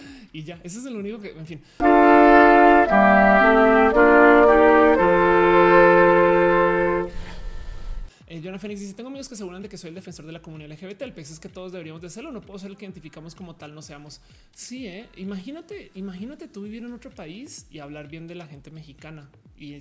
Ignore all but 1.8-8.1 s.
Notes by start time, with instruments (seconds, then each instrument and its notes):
1.80 bassoon D4, clarinet F4, oboe A4, flute F5
2.85 bassoon G3, clarinet A#3, oboe G4, flute E5
3.39 bassoon A3, clarinet C4
3.91 bassoon A#3, clarinet D4, oboe F4, flute D5
4.46 clarinet D#4, oboe G4
4.94 bassoon F3, clarinet F4, oboe A4, flute C5